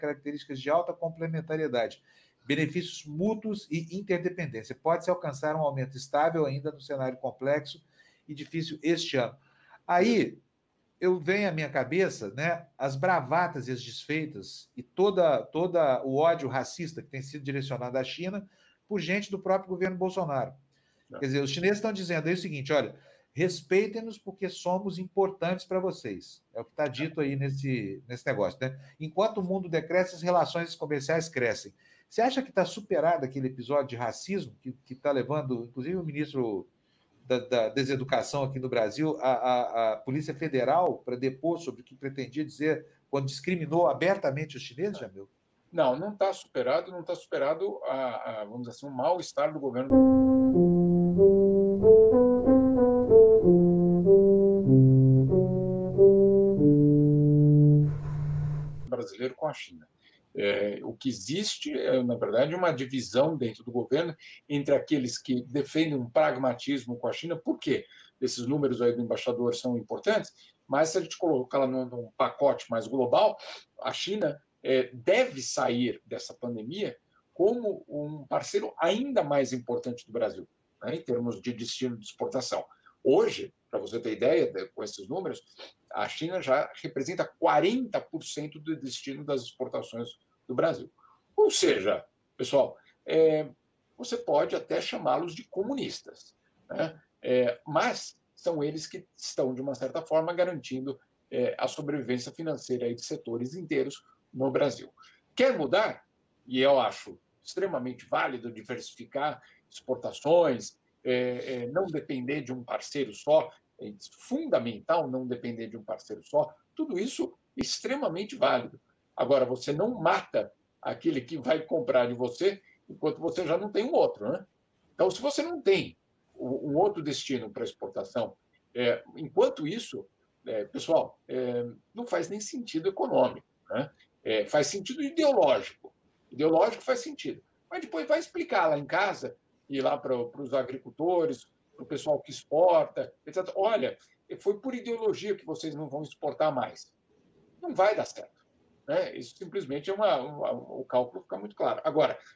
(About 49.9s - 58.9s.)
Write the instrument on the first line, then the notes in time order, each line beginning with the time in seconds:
tuba
49.90 C4
50.53 F3
51.16 G3
51.81 A3
52.11 B3
52.45 C4
52.75 B3
53.09 A3
53.43 F3
54.04 G3
54.65 C3
55.30 F#3
55.96 G3
56.57 D3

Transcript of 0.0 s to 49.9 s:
características de alta complementariedade, benefícios mútuos e interdependência. Pode-se alcançar um aumento estável ainda no cenário complexo e difícil este ano. Aí eu venho à minha cabeça, né, as bravatas e as desfeitas e toda toda o ódio racista que tem sido direcionado à China por gente do próprio governo Bolsonaro. Quer dizer, os chineses estão dizendo aí o seguinte: olha, respeitem-nos porque somos importantes para vocês. É o que está dito aí nesse, nesse negócio. Né? Enquanto o mundo decresce, as relações comerciais crescem. Você acha que está superado aquele episódio de racismo que está levando, inclusive, o ministro da, da, Deseducação aqui no Brasil, a, a, a Polícia Federal, para depor sobre o que pretendia dizer quando discriminou abertamente os chineses, Jamil? Não, não está superado, não está superado, a, a, vamos dizer assim, o mal-estar do governo